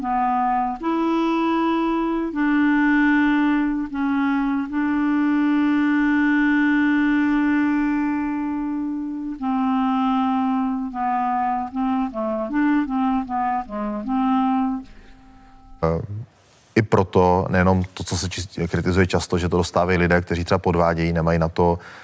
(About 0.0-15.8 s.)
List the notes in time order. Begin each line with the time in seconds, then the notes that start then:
0.00 B3
0.80 E4
2.32 D4
3.90 C#4
4.69 D4
9.39 C4
10.91 B3
11.71 C4
12.11 A3
12.49 D4
12.85 C4
13.25 B3
13.65 G#3
14.04 C4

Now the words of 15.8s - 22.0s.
I proto, nejenom to, co se kritizuje často, že to dostávají lidé, kteří třeba podvádějí, nemají na to